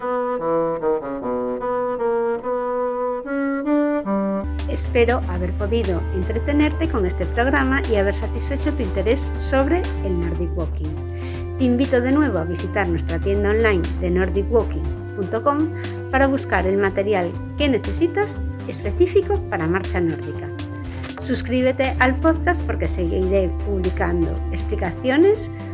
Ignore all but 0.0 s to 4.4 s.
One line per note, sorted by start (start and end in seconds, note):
0.00 0.38 B3
0.38 0.79 E3
0.80 1.00 D#3
1.00 1.20 C#3
1.20 1.59 B2
1.59 1.98 B3
1.98 2.38 A#3
2.42 3.23 B3
3.24 3.64 C#4
3.64 4.04 D4
4.04 4.44 G3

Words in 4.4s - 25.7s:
Espero haber podido entretenerte con este programa y haber satisfecho tu interés sobre el Nordic Walking. Te invito de nuevo a visitar nuestra tienda online de para buscar el material que necesitas específico para marcha nórdica. Suscríbete al podcast porque seguiré publicando explicaciones